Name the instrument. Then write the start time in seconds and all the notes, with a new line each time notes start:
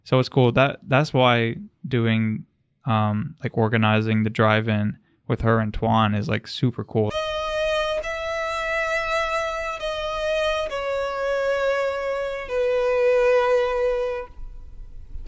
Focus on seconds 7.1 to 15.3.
violin
7.10 D#5
8.03 E5
9.79 D#5
10.69 C#5
12.48 B4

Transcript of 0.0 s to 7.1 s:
So it's cool. That that's why doing um like organizing the drive-in with her and Twan is like super cool.